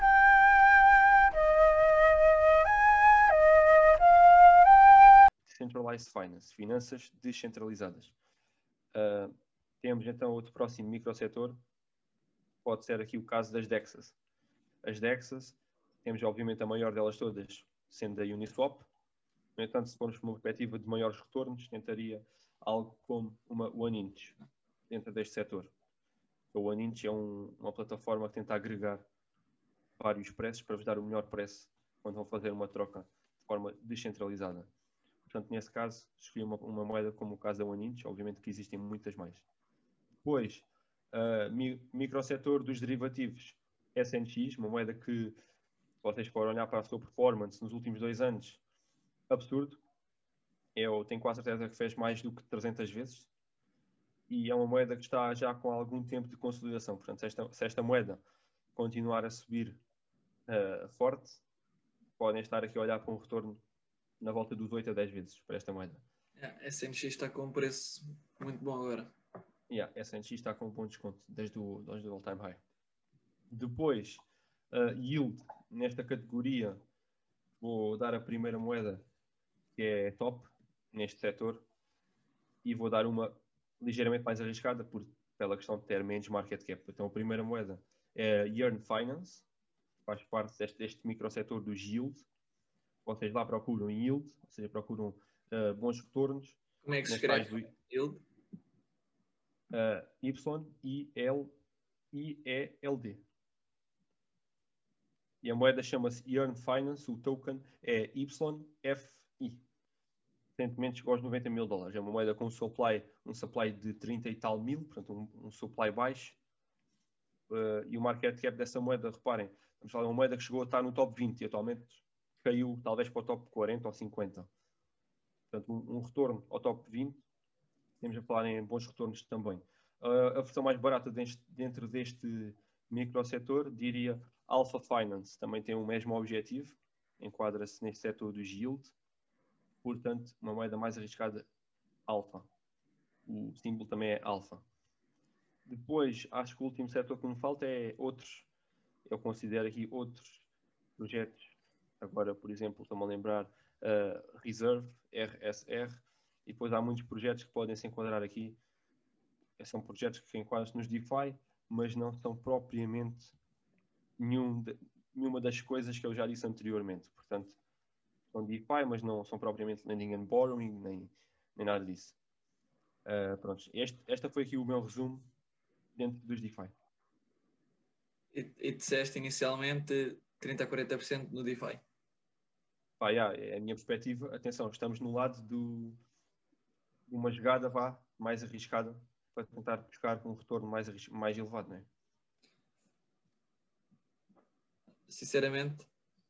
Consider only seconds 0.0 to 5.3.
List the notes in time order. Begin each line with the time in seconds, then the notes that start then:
0.00 G5
1.32 D#5
2.64 G#5
3.29 D#5
3.98 F5
4.64 G5